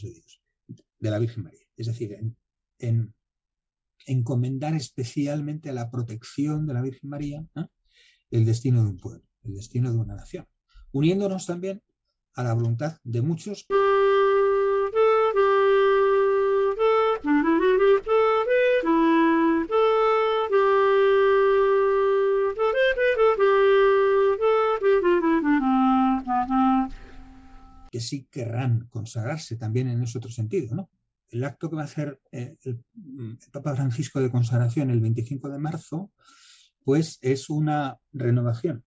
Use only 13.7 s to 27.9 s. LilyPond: \new Staff \with { instrumentName = "clarinet" } { \time 4/4 \tempo 4 = 146 g'2. a'4 | g'2.~ g'8 a'8~ | a'8 d'8 e'8 fis'8 g'8 a'4 b'8~ | b'8 e'2 a'4.~ |
a'8 g'2.~ g'8~ | g'4. a'8 c''8 b'8 a'8 g'8~ | g'2 a'4 g'8 f'8 | e'8 d'8 c'4. b8 c'4 | }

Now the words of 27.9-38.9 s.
que sí querrán consagrarse también en ese otro sentido, ¿no? El acto que va a hacer eh, el, Papa Francisco de consagración el 25 de marzo, pues es una renovación